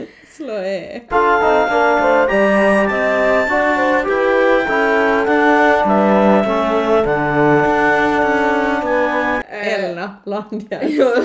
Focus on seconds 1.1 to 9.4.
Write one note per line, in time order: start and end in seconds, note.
1.11 1.42 D4
1.11 1.40 F4
1.11 1.70 A4
1.11 2.27 F5
1.40 1.67 C4
1.40 1.69 D#4
1.67 1.97 A#3
1.67 2.27 D4
1.67 2.00 A#4
1.99 2.29 A3
1.99 2.30 C5
2.27 2.89 G3
2.27 3.46 G4
2.27 2.89 D5
2.27 2.86 A#5
2.86 3.47 C4
2.86 3.49 D#5
2.86 4.04 A5
3.47 4.07 D4
3.47 4.03 F#4
3.47 3.76 D5
3.76 4.06 C5
4.03 4.67 E4
4.03 4.63 G4
4.03 4.65 B4
4.03 5.25 G5
4.65 5.27 C#4
4.65 5.26 E4
4.65 5.84 A4
5.25 6.45 D4
5.25 5.84 D4
5.25 5.84 F#5
5.84 6.43 G3
5.84 6.45 B4
5.84 7.05 E5
6.44 7.03 A3
6.44 7.04 C#4
6.44 8.82 A4
7.04 7.64 D3
7.04 9.42 D4
7.04 8.83 F#5
7.65 8.22 D4
8.22 8.81 C#4
8.81 9.41 B3
8.81 9.41 B4
8.81 9.42 G#5